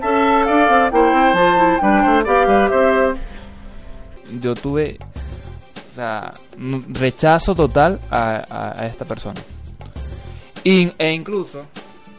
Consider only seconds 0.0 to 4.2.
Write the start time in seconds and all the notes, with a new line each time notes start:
0.00 C#4 A4 E5 A5
0.44 D4 D5 F5
0.68 C4
0.90 A#3 E4 C5 G5
1.12 C4
1.33 F3 F4 A5
1.56 E4
1.76 G3 D4 B4 G5
2.01 A3 C5
2.24 B3 G4 D5 F5
2.46 G3 B4
2.68 C4 C5 E5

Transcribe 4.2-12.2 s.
yo tuve, o sea, rechazo total a, a- a esta persona. Y- e incluso